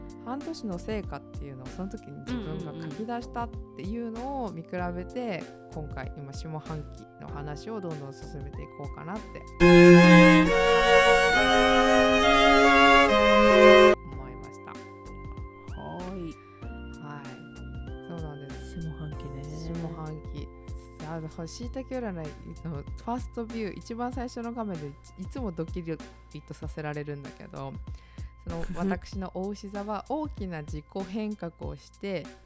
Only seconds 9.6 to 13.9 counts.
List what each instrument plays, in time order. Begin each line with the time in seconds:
9.60 cello F3, viola F4, violin C5 G#5
10.02 viola D#4
10.45 cello A#3, viola A#4, violin C#5 F#5
11.34 cello C4, viola G#4, violin D#5
12.22 cello C#4, violin F5
12.63 violin C#5
13.07 cello G#3, violin C5 D#5
13.50 viola F#4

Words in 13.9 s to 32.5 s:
思いました。はーい。はい。そうなんです。下半期ね。下半期あのしいたけ占いのファーストビュー一番最初の画面でいいつもドキリとさせられるんだけどその 私のお牛座は大きな自己変革をして